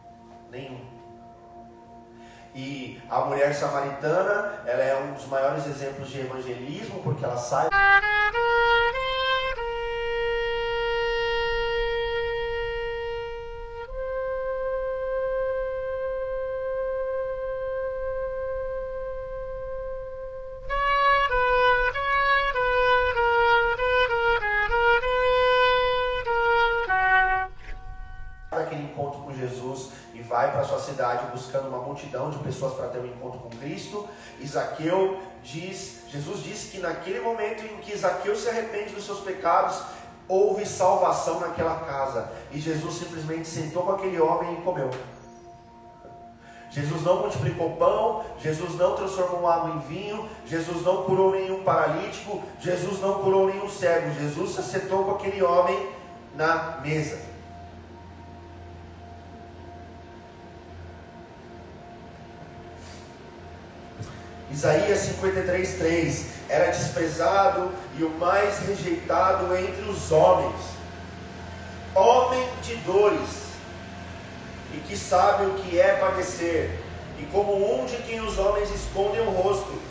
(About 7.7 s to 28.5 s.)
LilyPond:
\new Staff \with { instrumentName = "oboe" } { \time 4/4 \tempo 4 = 97 g'8 gis'8 ais'4 c''4 ais'4~ | ais'1~ | ais'2 c''2~ | c''1~ |
c''1~ | c''4 cis''4 b'4 cis''4 | b'4 ais'4 b'8 ais'8 gis'8 ais'8 | b'2 ais'4 fis'4 | }